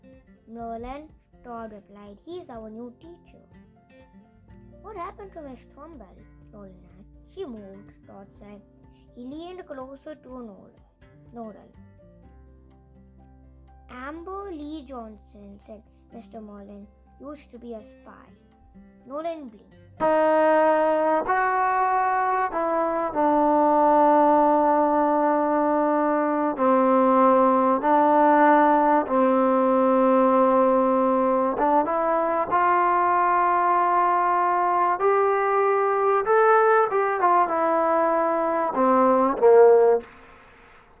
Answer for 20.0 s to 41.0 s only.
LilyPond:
\new Staff \with { instrumentName = "trombone" } { \time 4/4 \tempo 4 = 96 dis'2 fis'2 | e'4 d'2.~ | d'2~ d'8 c'4.~ | c'8 d'2 c'4.~ |
c'2~ c'8 d'8 e'4 | f'1 | g'2 a'4 g'8 f'8 | e'2 c'4 ais4 | }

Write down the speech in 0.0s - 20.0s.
Nolan, Todd replied. He's our new teacher. What happened to Miss Trumbull? Nolan asked. She moved, Todd said. He leaned closer to Nolan. Nolan. Amber Lee Johnson, said Mr. Nolan, used to be a spy. Nolan blinked.